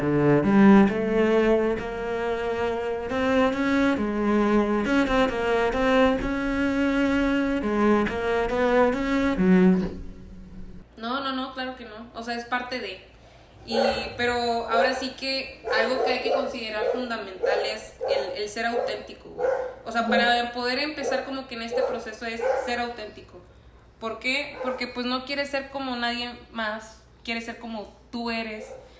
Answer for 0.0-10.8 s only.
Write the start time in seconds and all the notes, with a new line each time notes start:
0.00 D3
0.43 G3
0.88 A3
1.78 A#3
3.10 C4
3.53 C#4
3.97 G#3
4.85 C#4
5.07 C4
5.29 A#3
5.73 C4
6.21 C#4
7.62 G#3
8.09 A#3
8.49 B3
8.93 C#4
9.37 F#3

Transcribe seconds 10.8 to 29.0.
No, no, no, claro que no. O sea, es parte de. Y, pero ahora sí que algo que hay que considerar fundamental es el, ser auténtico. O sea, para poder empezar como que en este proceso es ser auténtico. ¿Por qué? Porque pues no quieres ser como nadie más, quieres ser como tú eres.